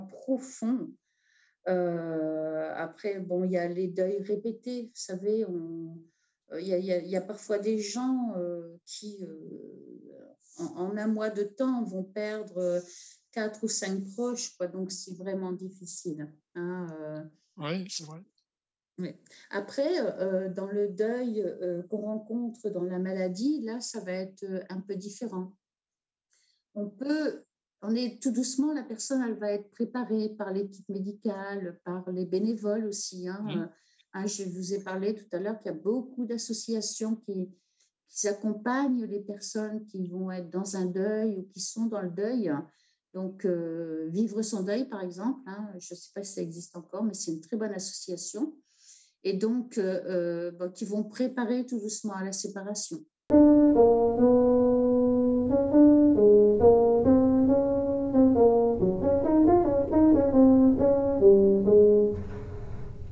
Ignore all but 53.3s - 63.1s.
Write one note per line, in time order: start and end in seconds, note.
53.30 53.74 D4
53.75 54.17 A#3
54.17 55.49 B3
55.49 55.71 C#4
55.71 56.15 D4
56.15 56.59 G#3
56.59 57.04 A#3
57.04 57.47 C4
57.47 58.13 C#4
58.13 58.35 C4
58.35 58.79 A#3
58.80 59.01 F#3
59.01 59.23 C#4
59.23 59.45 D#4
59.47 59.64 F4
59.64 59.86 C#4
59.91 60.13 D#4
60.13 60.32 C#4
60.32 60.76 C4
60.78 61.20 C#4
61.20 61.64 G3
61.65 62.09 G#3